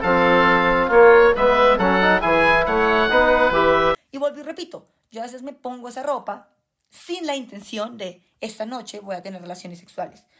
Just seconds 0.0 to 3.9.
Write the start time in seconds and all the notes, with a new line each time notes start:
0.00 F3 C4 A4 F5
0.86 A#3 F4 C#5
1.35 G#3 B3 B4 E5
1.77 F#3 C#4 A4 F#5
2.01 D#4
2.21 E3 E4 G#4 G#5
2.66 A3 C#5 F#5
3.09 B3 D#4 B4
3.50 E3 G4 E5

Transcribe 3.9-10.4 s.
Y vuelvo y repito, yo a veces me pongo esa ropa sin la intención de esta noche voy a tener relaciones sexuales.